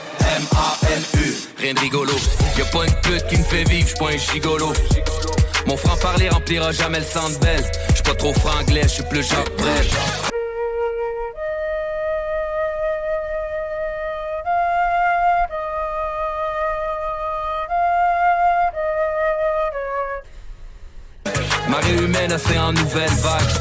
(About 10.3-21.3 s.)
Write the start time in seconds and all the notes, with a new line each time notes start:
10.30 A#4
11.33 D#5
14.44 F5
15.49 D#5
17.68 F5
18.72 D#5
19.71 C#5